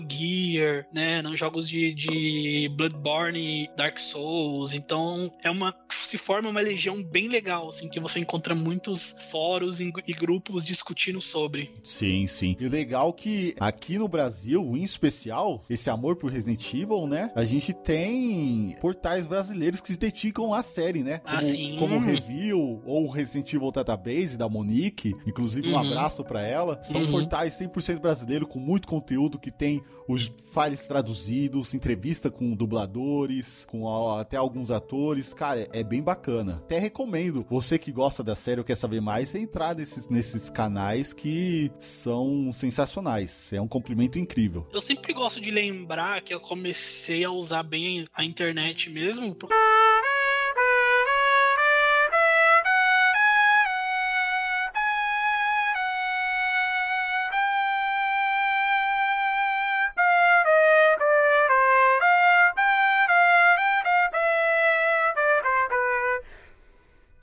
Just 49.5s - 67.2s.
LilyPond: \new Staff \with { instrumentName = "trumpet" } { \time 4/4 \tempo 4 = 115 a'4 cis''4 b'4 cis''4 | d''4 e''4 fis''4 gis''4 | fis''2 gis''2 | fis''2. g''4~ |
g''1 | f''4 dis''4 d''4 c''4 | f''4 g''4 f''4 g''8 f''8 | e''2 d''8 c''8 b'4 | }